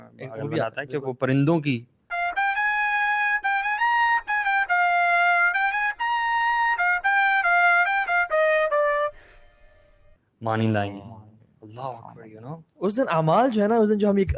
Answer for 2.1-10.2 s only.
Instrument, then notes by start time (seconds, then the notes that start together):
trumpet
2.10 F5
2.35 G5
2.55 G#5
3.42 G5
3.62 G#5
3.78 A#5
4.26 G#5
4.44 G5
4.68 F5
5.53 G5
5.71 G#5
5.99 A#5
6.78 F5
7.03 G5
7.43 F5
7.85 G5
8.07 F5
8.30 D#5
8.70 D5